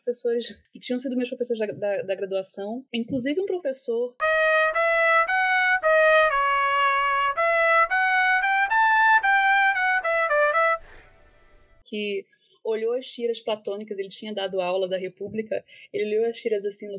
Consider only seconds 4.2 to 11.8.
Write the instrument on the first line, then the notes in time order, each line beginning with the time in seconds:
trumpet
4.20 D#5
4.74 E5
5.27 F#5
5.82 D#5
6.30 C#5
7.36 E5
7.89 F#5
8.42 G5
8.69 A5
9.22 G5
9.74 F#5
10.03 E5
10.28 D5
10.53 E5